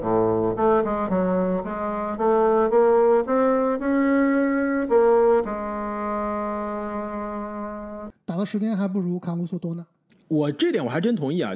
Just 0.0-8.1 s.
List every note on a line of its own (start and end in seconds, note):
0.00 0.54 A2
0.56 0.83 A3
0.84 1.09 G#3
1.09 1.63 F#3
1.63 2.17 G#3
2.17 2.70 A3
2.70 3.24 A#3
3.26 3.79 C4
3.79 4.87 C#4
4.89 5.43 A#3
5.44 8.10 G#3